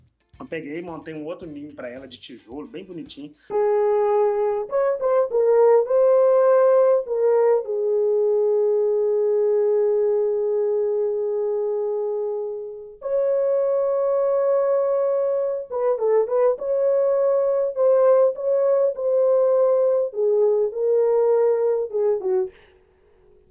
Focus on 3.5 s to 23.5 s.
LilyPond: \new Staff \with { instrumentName = "horn" } { \time 4/4 \tempo 4 = 101 gis'2 cis''8 c''8 ais'4 | c''2 ais'4 gis'4~ | gis'1~ | gis'1 |
cis''1~ | cis''8 b'8 a'8 b'8 cis''2 | c''4 cis''4 c''2 | gis'4 ais'2 gis'8 fis'8 | }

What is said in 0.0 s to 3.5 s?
Eu peguei, montei um outro ninho para ela de tijolo, bem bonitinho,